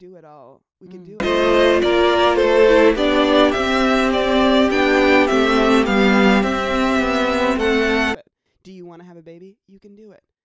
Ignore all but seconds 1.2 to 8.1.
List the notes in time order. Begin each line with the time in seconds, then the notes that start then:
1.20 A3 F4 C5 D#5
1.81 A#3 A#4 D5
2.35 A3 A4 C5
2.68 E4
2.94 B3 D4 G4 D5
3.51 C4 E5
4.12 D5
4.70 B3 D4 G5
5.26 A3 C4 E5
5.85 G3 B3 F5
6.42 C4 E5
6.99 B3
7.56 A3 A4 F#5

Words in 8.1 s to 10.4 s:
it. Do you want to have a baby? You can do it.